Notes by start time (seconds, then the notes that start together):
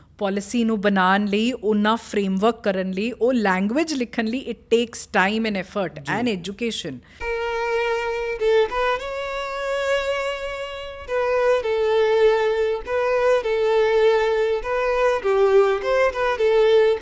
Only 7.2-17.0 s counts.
7.20 A#4
8.39 A4
8.70 B4
8.99 C#5
11.07 B4
11.63 A4
12.86 B4
13.43 A4
14.62 B4
15.22 G4
15.82 C5
16.12 B4
16.38 A4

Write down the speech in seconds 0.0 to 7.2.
ਪਾਲਿਸੀ ਨੂੰ ਬਣਾਉਣ ਲਈ ਉਹਨਾਂ ਫਰੇਮਵਰਕ ਕਰਨ ਲਈ ਉਹ ਲੈਂਗੁਏਜ ਲਿਖਣ ਲਈ it takes time and effort and education